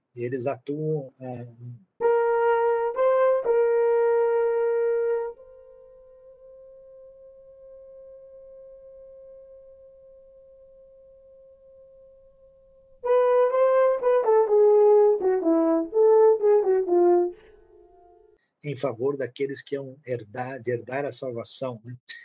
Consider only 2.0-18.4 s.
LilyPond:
\new Staff \with { instrumentName = "horn" } { \time 4/4 \tempo 4 = 125 ais'2 c''4 ais'4~ | ais'2. c''4~ | c''1~ | c''1~ |
c''1~ | c''2. b'4 | c''4 b'8 a'8 gis'4. fis'8 | e'4 a'4 gis'8 fis'8 f'4 | }